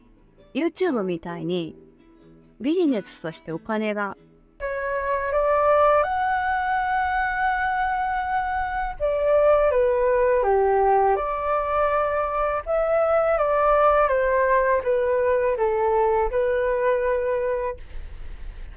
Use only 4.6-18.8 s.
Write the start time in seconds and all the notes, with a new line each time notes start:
4.60 C#5
5.32 D5
6.03 F#5
8.99 D5
9.71 B4
10.43 G4
11.16 D5
12.66 E5
13.38 D5
14.08 C5
14.83 B4
15.57 A4
16.30 B4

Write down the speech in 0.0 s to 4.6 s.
YouTube みたいに ビジネスとしてお金が